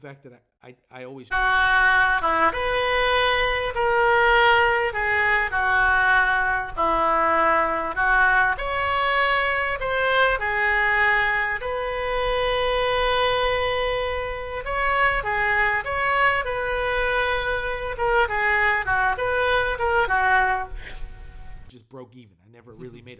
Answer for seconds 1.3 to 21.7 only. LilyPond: \new Staff \with { instrumentName = "oboe" } { \time 4/4 \tempo 4 = 99 fis'4. e'8 b'2 | ais'2 gis'4 fis'4~ | fis'4 e'2 fis'4 | cis''2 c''4 gis'4~ |
gis'4 b'2.~ | b'2 cis''4 gis'4 | cis''4 b'2~ b'8 ais'8 | gis'4 fis'8 b'4 ais'8 fis'4 | }